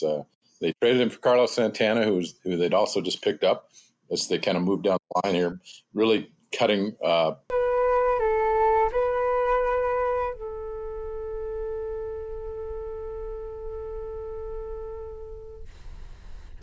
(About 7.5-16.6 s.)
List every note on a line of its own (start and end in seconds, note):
7.50 8.19 B4
8.19 8.90 A4
8.91 10.33 B4
10.33 15.62 A4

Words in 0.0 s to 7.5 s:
Uh, they traded him for Carlos Santana, who's who they'd also just picked up as they kind of moved down the line here, really cutting uh,